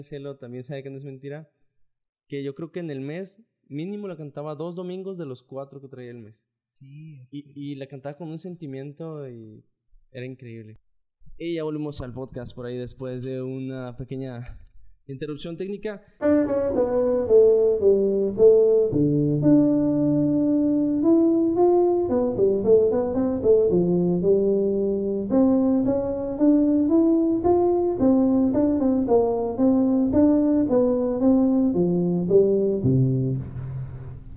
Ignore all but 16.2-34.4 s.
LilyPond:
\new Staff \with { instrumentName = "tuba" } { \time 4/4 \tempo 4 = 112 d'8 cis'8 b4 a4 g4 | a4 d4 d'2~ | d'4 e'4 f'4 b8 g8 | a8 b8 c'8 a8 f4 g4~ |
g4 c'4 cis'4 d'4 | e'4 f'4 c'4 d'8 c'8 | ais4 c'4 d'4 b4 | c'4 f4 g4 c4 | }